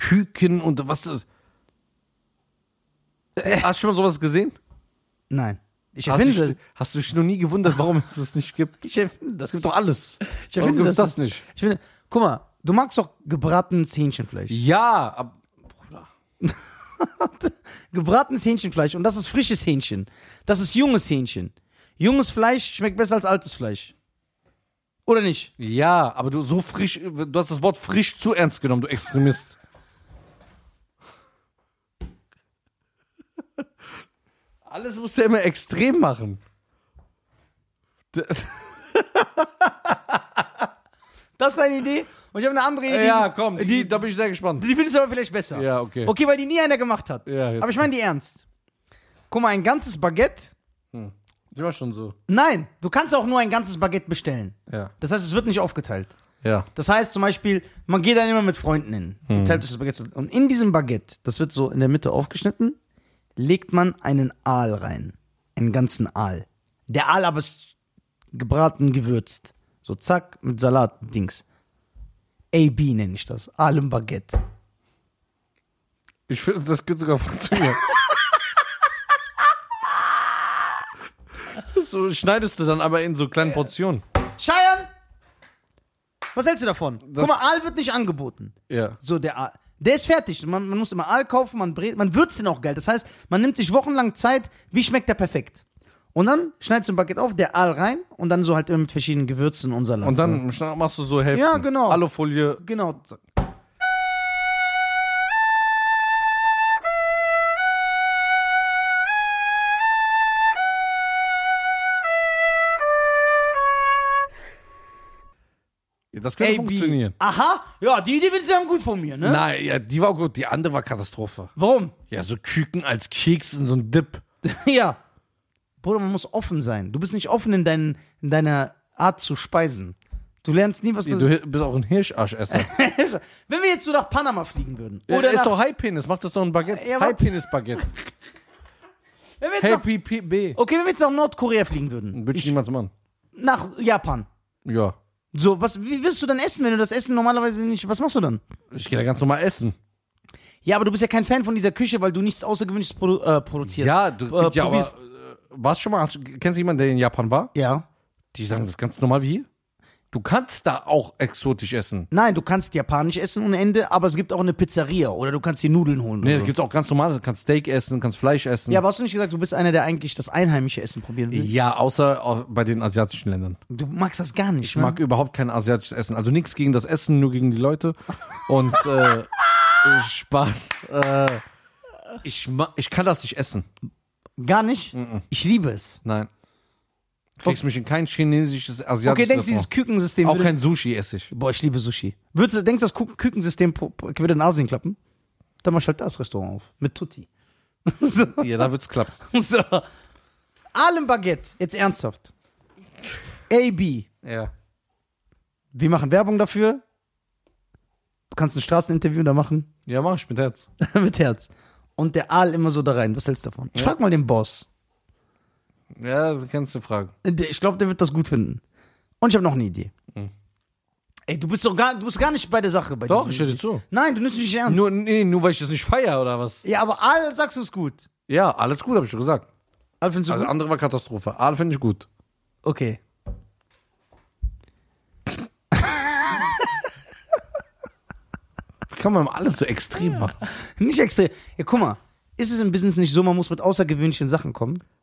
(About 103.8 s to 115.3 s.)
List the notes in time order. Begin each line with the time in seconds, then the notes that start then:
103.80 F#5
105.29 A5
106.83 E5
107.56 F#5
109.06 G#5
109.79 A5
110.55 F#5
112.03 E5
112.79 D5
113.54 C#5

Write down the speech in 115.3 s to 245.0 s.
Das könnte AB. funktionieren. Aha, ja, die Idee wird sehr gut von mir, ne? Nein, ja, die war gut. Die andere war Katastrophe. Warum? Ja, so Küken als Keks in so ein Dip. ja. Bruder, man muss offen sein. Du bist nicht offen in, deinen, in deiner Art zu speisen. Du lernst nie, was du. Du bist auch ein Hirschaschesser. Wenn wir jetzt so nach Panama fliegen würden. Oder Oder ist doch High Penis. Mach das doch ein Baguette. Ja, High Penis Baguette. wenn wir jetzt nach, PB. okay, wenn wir jetzt nach Nordkorea fliegen würden. Würde ich niemals machen. Nach Japan. Ja. So, was, wie wirst du dann essen, wenn du das Essen normalerweise nicht. Was machst du dann? Ich gehe da ganz normal essen. Ja, aber du bist ja kein Fan von dieser Küche, weil du nichts Außergewöhnliches produ äh, produzierst. Ja, du äh, ja aber. Äh, warst schon mal, hast, kennst du jemanden, der in Japan war? Ja. Die sagen das ganz normal wie hier. Du kannst da auch exotisch essen. Nein, du kannst japanisch essen ohne Ende, aber es gibt auch eine Pizzeria oder du kannst dir Nudeln holen. Nee, da so. gibt's auch ganz normal. Du kannst Steak essen, kannst Fleisch essen. Ja, aber hast du nicht gesagt, du bist einer, der eigentlich das einheimische Essen probieren will? Ja, außer au- bei den asiatischen Ländern. Du magst das gar nicht, Ich mag überhaupt kein asiatisches Essen. Also nichts gegen das Essen, nur gegen die Leute. Und äh, Spaß. Äh, ich, ich kann das nicht essen. Gar nicht? Ich liebe es. Nein. Du kriegst mich in kein chinesisches, asiatisches Okay, denkst du, dieses. Kükensystem Auch würde... kein Sushi esse ich. Boah, ich liebe Sushi. Würdest du, denkst du, das Kü- Kükensystem würde in Asien klappen? Dann mach ich halt das Restaurant auf. Mit Tutti. so. Ja, da wird's klappen. so. Allem Baguette. Jetzt ernsthaft. AB. Ja. Wir machen Werbung dafür. Du kannst ein Straßeninterview da machen. Ja, mach ich mit Herz. mit Herz. Und der Aal immer so da rein. Was hältst du davon? Ich Ja. frag mal den Boss. Ja, du kennst die Frage. Ich glaube, der wird das gut finden. Und ich habe noch eine Idee. Ey, du bist doch gar, du bist gar nicht bei der Sache. Bei Mhm. Doch, ich höre dir zu. Nein, du nimmst mich nicht ernst. Nur, nee, nur weil ich das nicht feier oder was? ja, aber Aal sagst du es gut. Ja, alles gut, habe ich schon gesagt. Aal findest du Also gut? andere war Katastrophe. Aal finde ich gut. Okay. Wie kann man alles so extrem machen? Nicht extrem. Ja, guck mal. Ist es im Business nicht so, man muss mit außergewöhnlichen Sachen kommen?